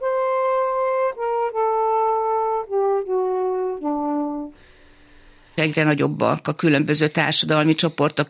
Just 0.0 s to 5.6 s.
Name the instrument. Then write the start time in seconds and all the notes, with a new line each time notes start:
saxophone
0.00 C5
1.16 A#4
1.51 A4
2.66 G4
3.03 F#4
3.78 D4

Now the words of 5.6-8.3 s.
egyre nagyobbak a különböző társadalmi csoportok